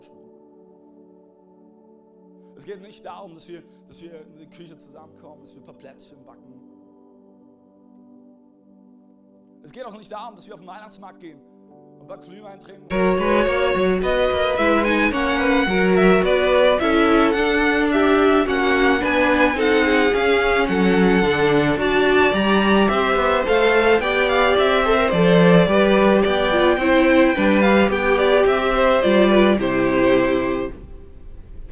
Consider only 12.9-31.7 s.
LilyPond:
<<
  \new Staff \with { instrumentName = "violin" } { \time 4/4 \tempo 4 = 108 cis''2 dis''4 e''8 gis''8 | fis''4. e''8 d''4 e''4 | fis''4 e''4 fis''4 gis''4 | fis''4 f''4 fis''2 |
a''4 ais''4 e''4 f''4 | g''8 f''8 e''4 d''2 | g''2~ g''8 f''8 g''8 d''8 | e''4 d''4 c''2 | }
  \new Staff \with { instrumentName = "violin" } { \time 4/4 ais'8 b'8 cis''4 b'2 | cis''8 b'8 ais'4 b'4 a'4~ | a'4 g'4 fis'4 b'4 | a'8 gis'4. a'2 |
d''2 c''2 | d''4. c''4. b'4 | d''4 c''4 b'4 g'4~ | g'8 c''4 b'8 g'2 | }
  \new Staff \with { instrumentName = "viola" } { \time 4/4 fis'2. e'8 dis'8 | cis'4 fis'2 e'4 | d'2 cis'4 d'4 | dis'4 cis'2 d'4 |
fis'4 g'2 a'4 | g'4. a'16 ais'16 a'4 g'4~ | g'8 f'8 e'4 d'8 g'4.~ | g'4 f'4 e'2 | }
  \new Staff \with { instrumentName = "cello" } { \time 4/4 fis8 gis8 ais8 fis8 b8 ais8 gis4 | ais4 fis4 b4 cis'4 | d'2 ais4 b4 | c'4 cis'4 fis4 d4 |
d'4 g4 c'8 b8 a4 | b4 c'4 f4 g4 | b4 c'4 g4 b4 | c'4 g4 c2 | }
>>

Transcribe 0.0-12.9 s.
schmücken. Es geht nicht darum, dass wir, dass wir in die Küche zusammenkommen, dass wir ein paar Plätzchen backen. Es geht auch nicht darum, dass wir auf den Weihnachtsmarkt gehen und ein paar Glühwein trinken,